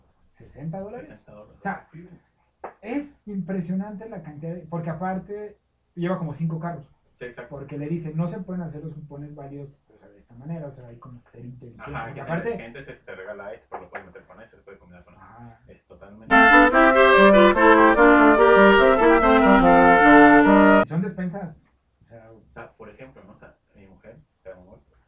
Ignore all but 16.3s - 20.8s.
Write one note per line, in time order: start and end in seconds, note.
16.30 16.50 A3
16.30 16.48 C4
16.30 16.71 A4
16.30 16.69 F5
16.49 16.71 B3
16.49 16.70 D4
16.70 17.12 C4
16.70 16.91 E4
16.70 16.93 G4
16.70 17.12 E5
16.93 17.33 G4
16.93 17.33 C5
17.12 17.53 G3
17.12 17.54 D5
17.33 17.54 F4
17.33 17.53 B4
17.53 17.95 A3
17.53 17.96 E4
17.53 17.76 A4
17.53 17.93 C5
17.76 17.96 G4
17.93 18.16 A#3
17.93 18.36 D4
17.93 18.37 F4
17.93 18.76 D5
18.17 18.37 A3
18.36 18.55 A#3
18.36 18.98 G4
18.36 18.96 A#4
18.55 18.76 G3
18.77 18.99 C4
18.77 19.60 E5
18.96 19.20 A#3
18.96 19.19 E4
18.96 19.06 A4
19.08 19.19 G4
19.21 19.42 A3
19.21 19.99 C4
19.21 19.40 C5
19.40 19.59 G3
19.40 19.61 A#4
19.59 20.00 F3
19.59 20.43 A4
19.59 20.44 F5
19.99 20.44 D3
19.99 20.82 D4
20.43 20.83 G3
20.43 20.83 A#4
20.43 20.83 D#5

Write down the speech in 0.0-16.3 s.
60 dólares. 60 dólares. O sea, Es impresionante la cantidad, de, porque aparte lleva como cinco carros, Sí, porque le dicen, no se pueden hacer los cupones válidos o sea, de esta manera, o sea, hay como que ser inteligente. Ajá, que aparte, aparte, se te regala esto, pero lo puedes meter con eso, se puede combinar con eso. ah, Es totalmente.